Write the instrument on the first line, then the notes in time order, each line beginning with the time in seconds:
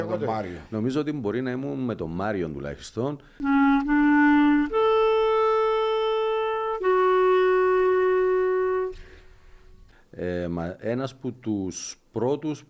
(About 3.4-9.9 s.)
clarinet
3.40 C#4
3.84 D4
4.70 A4
6.80 F#4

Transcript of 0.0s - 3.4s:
με εγώ τον το. Μάριο. Νομίζω ότι μπορεί να ήμουν με τον Μάριον τουλάχιστον